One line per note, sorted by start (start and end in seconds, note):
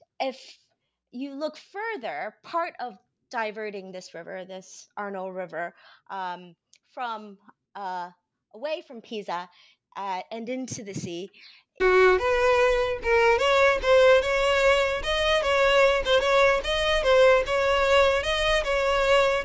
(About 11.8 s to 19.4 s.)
11.80 12.18 F#4
12.18 12.99 B4
13.02 13.38 A#4
13.38 13.78 C#5
13.82 14.21 C5
14.21 15.02 C#5
15.03 15.42 D#5
15.42 16.02 C#5
16.05 16.20 C5
16.20 16.60 C#5
16.63 17.03 D#5
17.03 17.43 C5
17.46 18.23 C#5
18.23 18.63 D#5
18.63 19.44 C#5